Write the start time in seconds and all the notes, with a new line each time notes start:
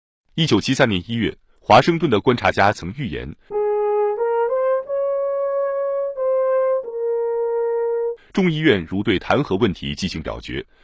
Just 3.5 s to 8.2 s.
3.50 G#4
4.17 A#4
4.48 C5
4.85 C#5
6.16 C5
6.84 A#4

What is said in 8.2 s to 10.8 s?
众议院如对弹劾问题进行表决，